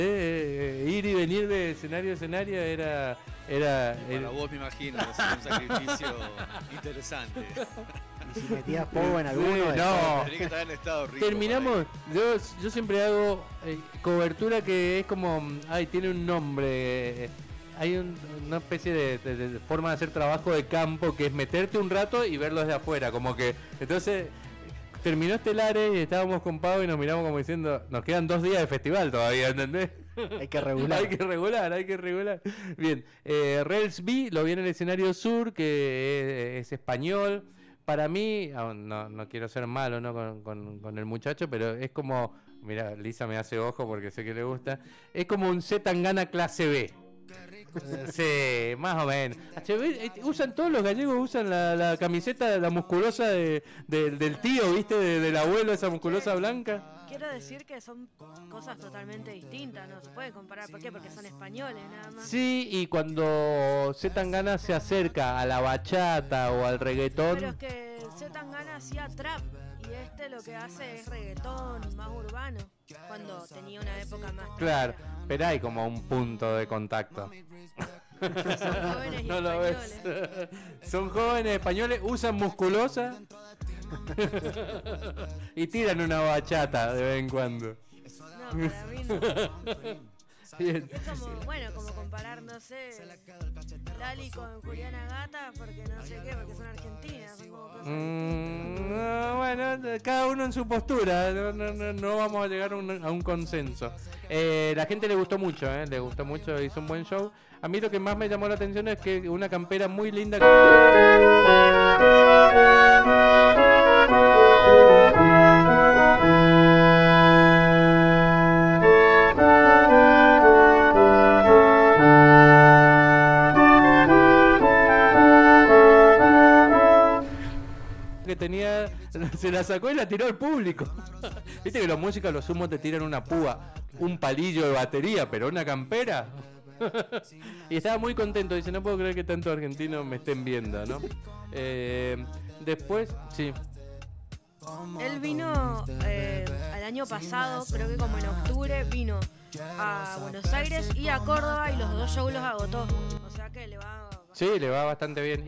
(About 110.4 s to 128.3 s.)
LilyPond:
<<
  \new Staff \with { instrumentName = "clarinet" } { \time 4/4 \tempo 4 = 114 b'2 cis''4 dis''8 e''8 | fis''4 dis''4 cis''4 dis''4~ | dis''4 e''4 fis''4 gis''4~ | gis''1 |
a''4 fis''4 g''4 fis''4 | e''2 fis''2~ | fis''4 a''4 g''4 a''8 g''8 | fis''4 e''4 fis''4 e''4 | }
  \new Staff \with { instrumentName = "oboe" } { \time 4/4 fis'4 gis'8 b'4 ais'8 b'4 | cis''4 b'4 gis'8 ais'8 b'4~ | b'8 a'8 gis'4 b'2~ | b'1 |
cis''4 a'4 b'4 fis'4 | b'4 a'2.~ | a'4 d''8 c''8 b'4 a'4~ | a'1 | }
  \new Staff \with { instrumentName = "trombone" } { \time 4/4 dis'2 fis'2~ | fis'2 e'4 fis'4 | b4 e'4. dis'8 e'4~ | e'1~ |
e'4 d'2.~ | d'4 cis'4 d'2~ | d'4 fis'4 g'4 e'4 | d'4 cis'4 d'4 e'4 | }
  \new Staff \with { instrumentName = "tuba" } { \time 4/4 b8 ais8 gis4 fis4 b4 | ais4 b4 cis'4 b8 a8 | gis8 fis8 e4 b4 e4~ | e1 |
a4 d'8 cis'8 b4 a4 | g4 a4 d2~ | d4 d'4 e'4 cis'4 | d'4 a4 d'4 cis'4 | }
>>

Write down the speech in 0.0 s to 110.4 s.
eh, eh, ir y venir de escenario a escenario era. era, Para era- vos me imagino, un sacrificio interesante. Y si metías poco en alguno, Sí, no. Tenés que estar en estado rico. Terminamos, yo, yo siempre hago eh, cobertura que es como, ay, tiene un nombre, eh, hay un- una especie de, de- de forma de hacer trabajo de campo que es meterte un rato y verlo desde afuera, como que, entonces, terminó Estelares y estábamos con Pau y nos miramos como diciendo, nos quedan dos días de festival todavía, ¿entendés? hay que regular. hay que regular, hay que regular. Bien, eh, Rels B lo vi en el escenario sur, que es, es español. Para mí, aún no, no quiero ser malo ¿no? con, con- con el muchacho, pero es como, mira, Lisa me hace ojo porque sé que le gusta, es como un Z Tangana clase B. Sí, más o menos. HB, eh, usan todos los gallegos, usan la, la camiseta, la musculosa de- de- del tío, ¿viste? De- del abuelo, esa musculosa blanca. Quiero decir que son cosas totalmente distintas, no se puede comparar. ¿Por qué? Porque son españoles nada más. Sí, y cuando Z Tangana se acerca a la bachata o al reggaetón, Pero es que Zetangana hacía trap y este lo que hace es reggaetón más urbano. Cuando tenía una época más. claro, tranquila. pero hay como un punto de contacto. Son jóvenes y No lo ves. Son jóvenes españoles, usan musculosa y tiran una bachata de vez en cuando. No, para mí no. Bien. Es como, bueno, como comparar, no sé, Lali con Juliana Gata, porque no sé qué, porque son argentinas. Son como cosas Mm, no, bueno, cada uno en su postura, no, no, no, no vamos a llegar a un, a un consenso. Eh, la gente le gustó mucho, eh, le gustó mucho, hizo un buen show. A mí lo que más me llamó la atención es que una campera muy linda